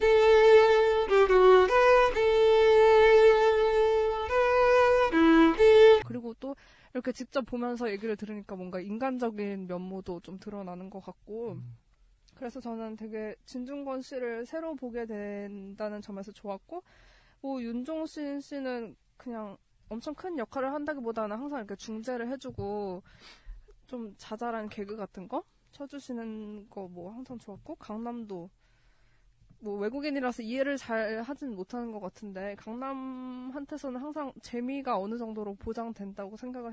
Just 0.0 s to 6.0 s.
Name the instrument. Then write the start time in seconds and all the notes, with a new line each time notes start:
violin
0.00 A4
1.08 G4
1.29 F#4
1.68 B4
2.14 A4
4.29 B4
5.12 E4
5.58 A4